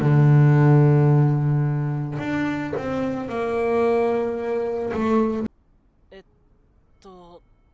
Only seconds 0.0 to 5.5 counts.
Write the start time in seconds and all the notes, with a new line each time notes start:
0.00 D3
2.18 D4
2.76 C4
3.28 A#3
4.92 A3